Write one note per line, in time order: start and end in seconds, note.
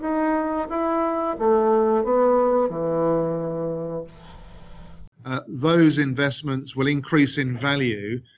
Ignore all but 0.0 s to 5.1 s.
0.00 0.67 D#4
0.69 1.36 E4
1.38 2.03 A3
2.03 2.69 B3
2.69 4.04 E3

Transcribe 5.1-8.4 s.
uh, those investments will increase in value